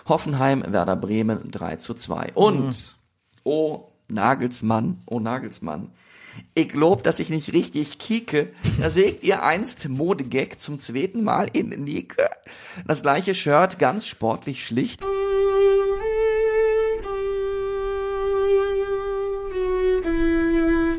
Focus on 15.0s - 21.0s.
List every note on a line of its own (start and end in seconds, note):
15.01 16.00 G4
16.00 17.00 A4
17.03 19.50 G4
19.50 20.00 F#4
20.04 20.99 E4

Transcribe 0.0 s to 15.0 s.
Hoffenheim, Werder Bremen 3 zu 2. Und, oh Nagelsmann, oh Nagelsmann, ich glaub, dass ich nicht richtig kieke, Da sägt ihr einst Modegag zum zweiten Mal in Nicke. Das gleiche Shirt, ganz sportlich schlicht.